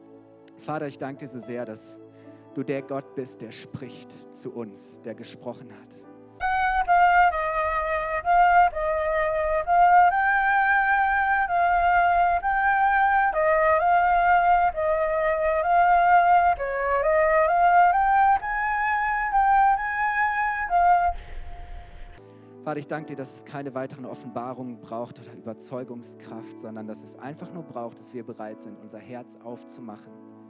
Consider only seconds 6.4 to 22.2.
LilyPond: \new Staff \with { instrumentName = "flute" } { \time 4/4 \tempo 4 = 130 fis''4 f''4 dis''2 | f''4 dis''2 f''4 | g''2. f''4~ | f''4 g''2 dis''4 |
f''2 dis''2 | f''2 cis''4 dis''4 | f''4 g''4 gis''2 | g''4 gis''2 f''4 | }